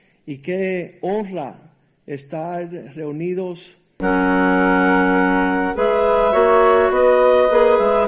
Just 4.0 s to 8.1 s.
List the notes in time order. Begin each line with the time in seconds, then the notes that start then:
4.00 F#3 C#4 A#4 F#5
5.74 G#3 G#4 B4 E5
6.32 A#3 F#4 C#5
6.89 B3 B4 D#5
7.49 A#3 G#4
7.78 G#3 E5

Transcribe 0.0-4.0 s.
Y qué honra estar reunidos